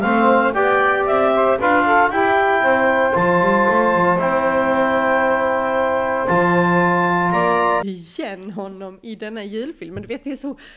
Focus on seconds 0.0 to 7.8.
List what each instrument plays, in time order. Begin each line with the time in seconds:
0.00 double bass A3, trombone C4, saxophone C5, clarinet F5
0.53 double bass B3, trombone G4, saxophone D5, clarinet G5
1.06 double bass C4, clarinet E5
1.34 saxophone C5
1.58 double bass D4, trombone F4, saxophone B4, clarinet F5
1.85 saxophone A4
2.09 double bass E4, trombone E4, saxophone G4, clarinet G5
2.61 double bass C4, saxophone C5
3.12 double bass F3, trombone F4, clarinet A5
3.40 double bass G3
3.69 double bass A3
3.95 double bass F3
4.18 double bass C4, trombone E4, clarinet G5
6.27 double bass F3, trombone F4, clarinet A5
7.30 double bass A#3, saxophone D5, clarinet A#5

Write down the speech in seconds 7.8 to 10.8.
igen honom i denna julfilmen. Du vet det är så,